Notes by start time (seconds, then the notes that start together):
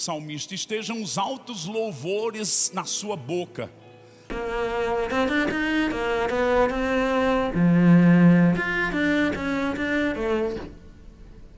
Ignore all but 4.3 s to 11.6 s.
4.30 A#3
5.10 C4
5.28 D4
5.50 D#4
5.91 A#3
6.29 B3
6.70 C4
7.54 F3
8.55 F4
8.92 D4
9.35 C#4
9.76 D4
10.15 A3